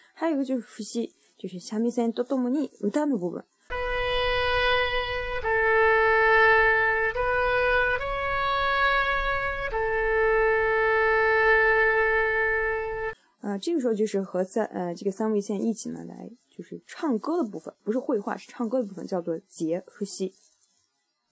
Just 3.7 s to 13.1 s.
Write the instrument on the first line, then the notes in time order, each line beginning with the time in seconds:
oboe
3.70 B4
5.43 A4
7.14 B4
7.99 C#5
9.71 A4